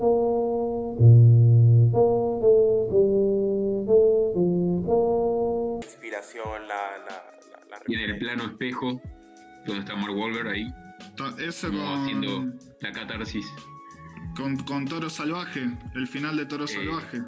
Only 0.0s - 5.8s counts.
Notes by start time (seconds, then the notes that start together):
0.00 A#3
0.99 A#2
1.93 A#3
2.41 A3
2.90 G3
3.87 A3
4.34 F3
4.87 A#3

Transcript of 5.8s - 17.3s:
inspiración, la... la, y en el plano espejo, donde está Mark Wahlberg ahí. Eso haciendo la catarsis. Con, Toro Salvaje, el final de Toro Salvaje.